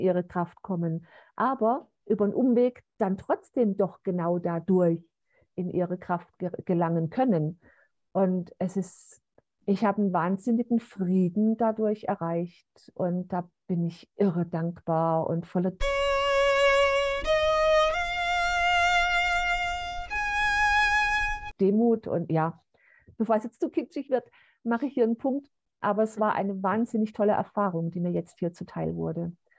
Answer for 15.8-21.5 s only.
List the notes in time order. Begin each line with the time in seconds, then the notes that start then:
15.81 C#5
17.24 D#5
17.93 F5
20.10 G#5